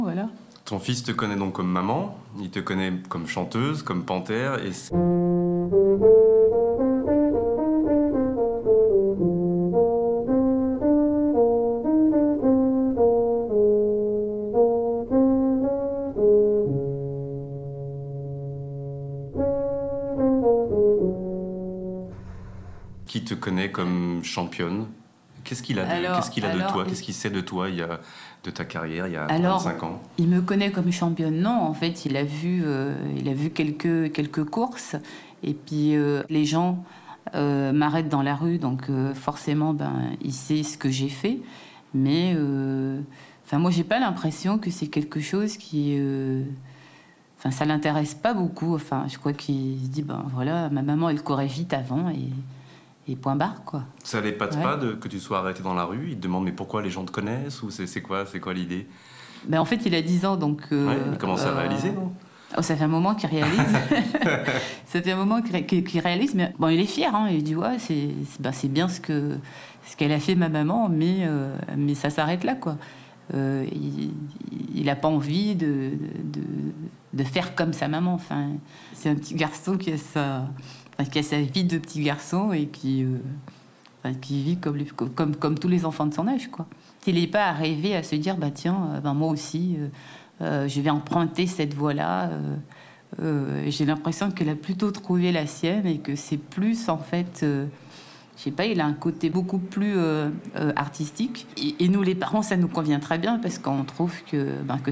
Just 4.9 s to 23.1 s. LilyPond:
\new Staff \with { instrumentName = "tuba" } { \time 4/4 \tempo 4 = 112 f4. g8 a4 ais8 c'8 | d'8 ais8 dis'8 d'8 c'8 ais8 a8 g8 | f4 ais4 c'4 d'4 | ais4 dis'8 d'8 c'4 ais4 |
gis2 ais4 c'4 | cis'4 gis4 cis2~ | cis2. cis'4~ | cis'8 c'8 ais8 gis8 fis2 | }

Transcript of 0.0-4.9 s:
Voilà. Ton fils te connaît donc comme maman, il te connaît comme chanteuse, comme panthère, est-ce